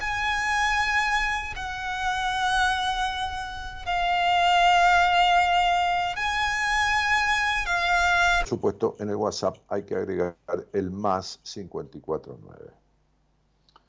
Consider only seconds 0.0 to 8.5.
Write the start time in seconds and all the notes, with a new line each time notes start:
0.00 G#5
1.56 F#5
3.85 F5
6.16 G#5
7.66 F5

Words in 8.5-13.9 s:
supuesto, en el WhatsApp hay que agregar el más 549.